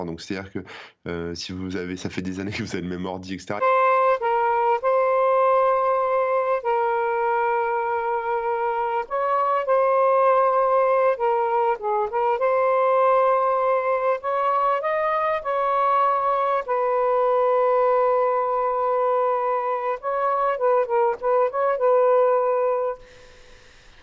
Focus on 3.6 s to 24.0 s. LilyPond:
\new Staff \with { instrumentName = "saxophone" } { \time 4/4 \tempo 4 = 99 c''4 ais'4 c''2~ | c''4 ais'2.~ | ais'4 cis''4 c''2~ | c''8 ais'4 gis'8 ais'8 c''4.~ |
c''4. cis''4 dis''4 cis''8~ | cis''4. b'2~ b'8~ | b'2. cis''4 | b'8 ais'8 b'8 cis''8 b'2 | }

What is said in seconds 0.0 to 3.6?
Donc c'est-à-dire que si vous avez, ça fait des années que vous avez le même ordi, etc.